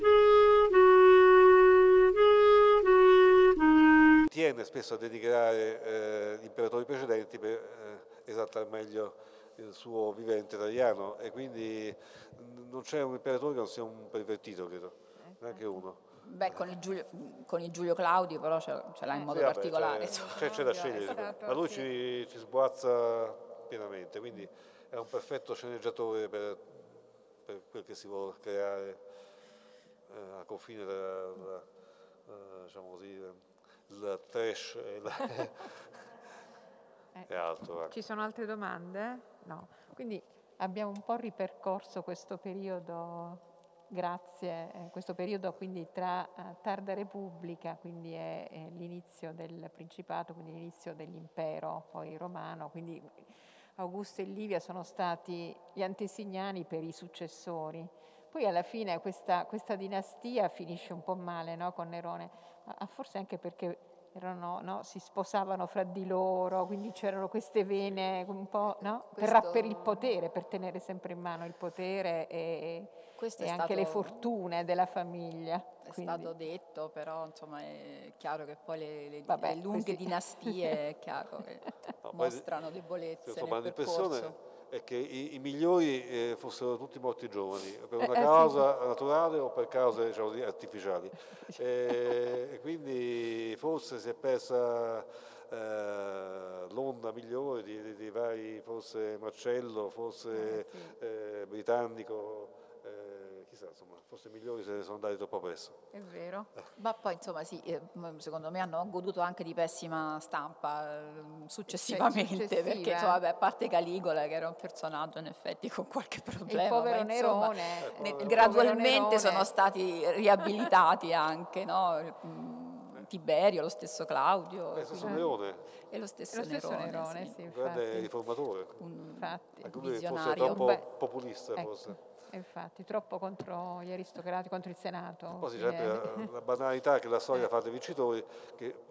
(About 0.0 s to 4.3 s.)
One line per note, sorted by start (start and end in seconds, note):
0.00 0.69 G#4
0.69 2.12 F#4
2.12 2.82 G#4
2.82 3.53 F#4
3.56 4.27 D#4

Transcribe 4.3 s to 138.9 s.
tiene spesso a dedicare eh, gli imperatori precedenti per eh, esaltare meglio il suo vivente italiano e quindi non c'è un imperatore che non sia un pervertito, credo, neanche uno. Beh, con il Giulio, con il Giulio Claudio però ce, ce l'ha in modo sì, particolare. C'è, c'è, da scegliere, ma lui ci, ci, sguazza pienamente, quindi è un perfetto sceneggiatore per, per quel che si vuole creare eh, a confine tra, tra eh, diciamo così, il trash e, la, eh, e altro. Ci sono altre domande? No. Quindi abbiamo un po' ripercorso questo periodo grazie a questo periodo quindi tra uh, tarda Repubblica, quindi è, l'inizio del Principato, quindi l'inizio dell'impero poi romano, quindi Augusto e Livia sono stati gli antesignani per i successori. Poi alla fine questa, questa dinastia finisce un po' male no, con Nerone, ma forse anche perché erano, no, si sposavano fra di loro, quindi c'erano queste vene un po' no? Questo... per, per, il potere, per tenere sempre in mano il potere e, e anche stato... le fortune della famiglia. È quindi... stato detto, però insomma è chiaro che poi le, le, Vabbè, le lunghe così. dinastie è chiaro che no, mostrano debolezze insomma, nel percorso è che i, i migliori eh, fossero tutti morti giovani, per una eh, causa sì. naturale o per cause diciamo, artificiali. e, e, quindi forse si è persa eh, l'onda migliore di, di, di, vari, forse Marcello, forse eh, sì. Eh, britannico eh, chissà, insomma, forse migliori se ne sono andati troppo presto. È vero. Ma poi, insomma, sì, eh, secondo me hanno goduto anche di pessima stampa eh, successivamente, perché, insomma, vabbè, a parte Caligola, che era un personaggio, in effetti, con qualche problema. Il povero ma, insomma, Nerone. Ne, gradualmente Nerone. sono stati riabilitati anche, no? Mm, Tiberio, lo stesso Claudio. Lo stesso Nerone. E lo stesso, lo stesso Nerone, Nerone sì. sì, un grande riformatore. Un infatti. Anche lui forse troppo Beh, populista, ecco. forse. Infatti, troppo contro gli aristocrati, contro il Senato. Poi si la, la banalità che la storia eh. fa dei vincitori, che